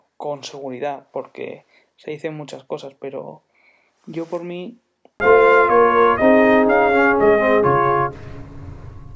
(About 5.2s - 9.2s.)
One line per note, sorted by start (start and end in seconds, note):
5.20 5.68 A3
5.20 6.19 F4
5.20 5.69 C5
5.20 5.68 F5
5.68 6.17 A#3
5.68 6.20 A#4
5.68 6.16 C#5
6.16 6.67 C4
6.16 6.92 D#4
6.16 8.16 G#4
6.16 6.65 D#5
6.67 7.15 C#4
6.67 7.17 F5
6.92 7.38 C#4
7.19 7.64 G#3
7.19 7.63 D#5
7.38 7.62 C4
7.62 8.13 C#3
7.62 8.11 F4
7.62 8.12 C#5